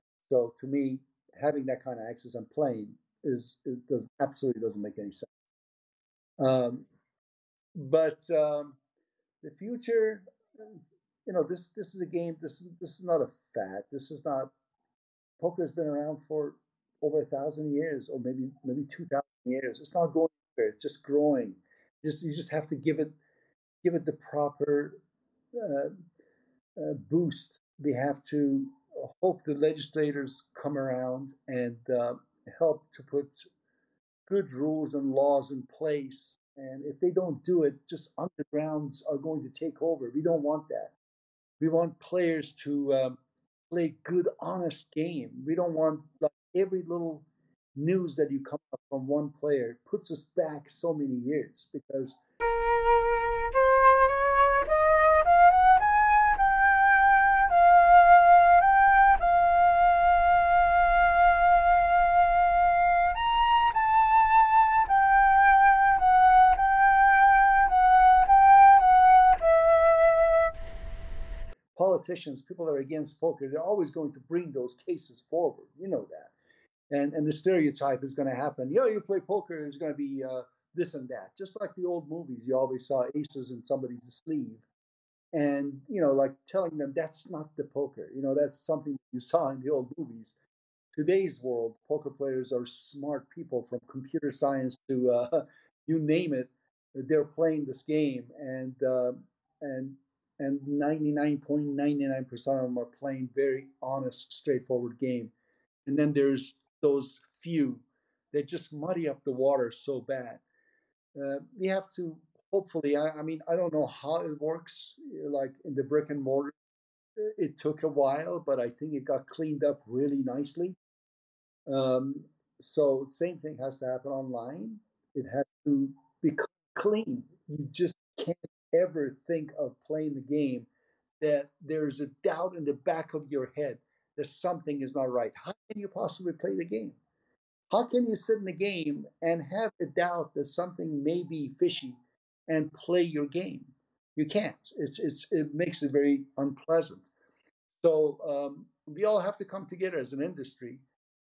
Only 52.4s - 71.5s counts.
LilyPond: \new Staff \with { instrumentName = "flute" } { \time 4/4 \tempo 4 = 106 ais'2 c''4 cis''4 | dis''4 f''8 fis''8 gis''4 g''4~ | g''4 f''2 g''4 | f''1~ |
f''2. ais''4 | a''2 g''2 | fis''4 g''2 fis''4 | g''4 fis''4 e''2 | }